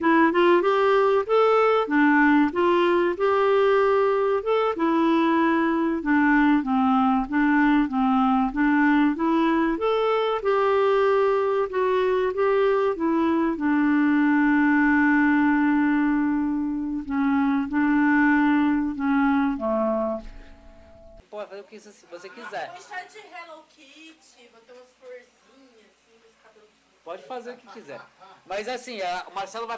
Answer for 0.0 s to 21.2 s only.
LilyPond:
\new Staff \with { instrumentName = "clarinet" } { \time 4/4 \tempo 4 = 95 e'8 f'8 g'4 a'4 d'4 | f'4 g'2 a'8 e'8~ | e'4. d'4 c'4 d'8~ | d'8 c'4 d'4 e'4 a'8~ |
a'8 g'2 fis'4 g'8~ | g'8 e'4 d'2~ d'8~ | d'2. cis'4 | d'2 cis'4 a4 | }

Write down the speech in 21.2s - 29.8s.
pôr, fazer o que você você quiser. Vou encher de Hello Kitty, vou ter umas florzinhas, assim, meus cabelos. Pode fazer o que quiser. Mas assim, a- o Marcelo vai